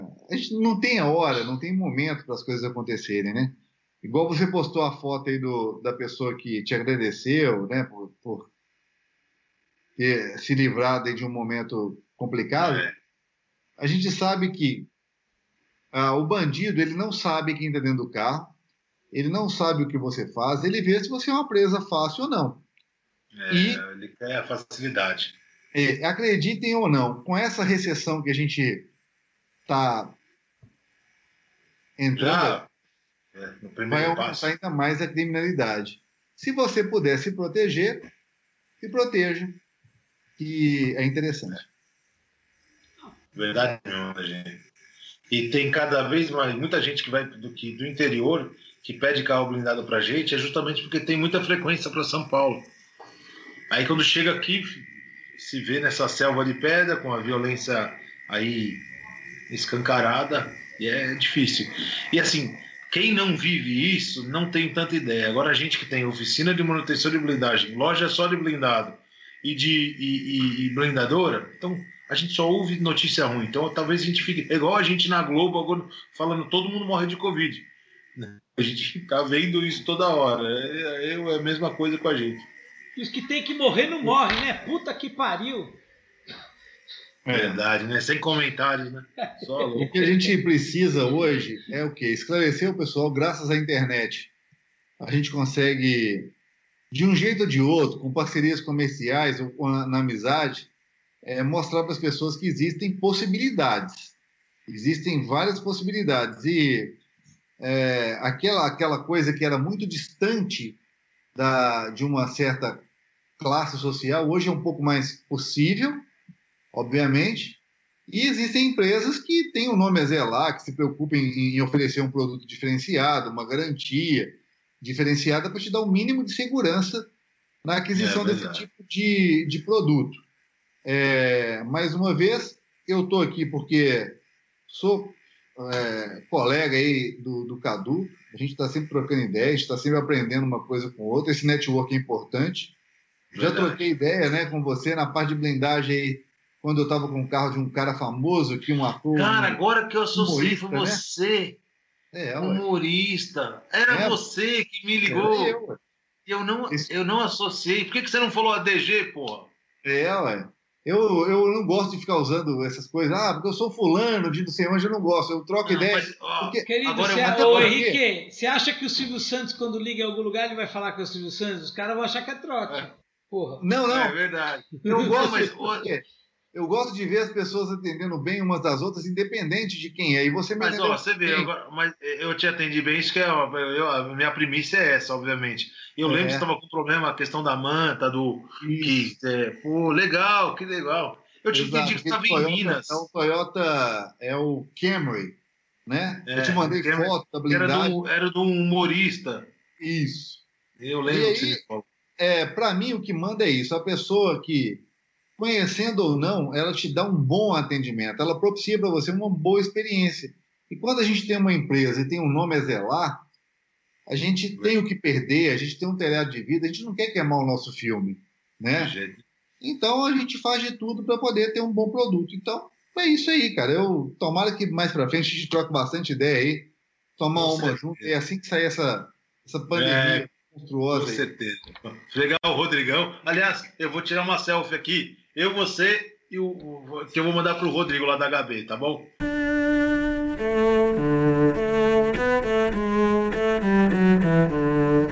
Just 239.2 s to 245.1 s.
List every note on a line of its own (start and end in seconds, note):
239.20 240.37 D4
240.38 240.97 A3
240.97 241.55 D3
241.55 242.14 A3
242.17 242.43 B3
242.43 242.72 A3
242.73 243.32 G#3
243.34 243.61 A3
243.61 243.91 G3
243.92 244.22 F#3
244.22 244.49 E3
244.49 245.08 D3